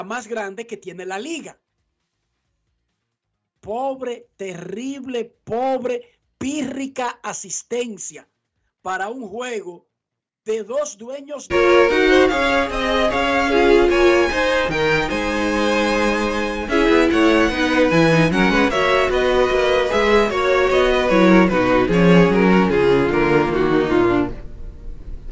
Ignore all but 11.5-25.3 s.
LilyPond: <<
  \new Staff \with { instrumentName = "violin" } { \time 4/4 \tempo 4 = 150 cis''4 fis''4 f''4 dis''4 | f''2 gis''2 | g''4 gis''2.~ | gis''4 e''4 fis''2 |
gis''4 fis''4 e''4 dis''4~ | dis''4 e''4 cis''4 dis''4 | cis''4 b'4 cis''4 ais'4 | gis'4 ais'4 fis'4 f'4 | }
  \new Staff \with { instrumentName = "violin" } { \time 4/4 ais'4. c''8 cis''4 dis''4 | cis''4 gis'4 cis''4 c''4 | ais'4 c''2.~ | c''4 gis'4 cis''4 b'4~ |
b'4 ais'8 b'8 cis''4 b'4~ | b'2 cis''4. b'8~ | b'8 ais'8 fis'4 gis'4. fis'8 | f'2~ f'8 dis'4 d'8 | }
  \new Staff \with { instrumentName = "viola" } { \time 4/4 f'4 fis'4 gis'2~ | gis'4 f'2 dis'4~ | dis'1~ | dis'4 e'2 dis'4 |
e'8 dis'8 cis'4 fis'2~ | fis'4 gis'4 fis'2 | e'4 dis'4 cis'2~ | cis'4 ais2. | }
  \new Staff \with { instrumentName = "cello" } { \time 4/4 ais4 dis'4 cis'4 c'4 | cis'2 ais4 dis'4 | dis4 gis2.~ | gis4 cis'8 b8 a4 b4 |
e4 fis8 gis8 ais4 b4 | ais4 gis4 ais4 b4 | fis4 b,4 f4 fis4 | cis4 d4 dis4 ais,4 | }
>>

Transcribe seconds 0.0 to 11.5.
más grande que tiene la liga. Pobre, terrible, pobre, pírrica asistencia para un juego de dos dueños